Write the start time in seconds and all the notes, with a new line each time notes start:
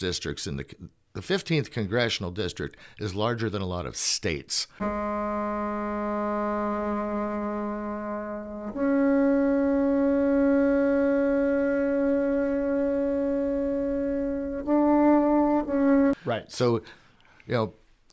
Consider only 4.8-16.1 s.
4.80 G#3
8.73 C#4
14.65 D4
15.66 C#4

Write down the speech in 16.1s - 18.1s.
Right. So, you know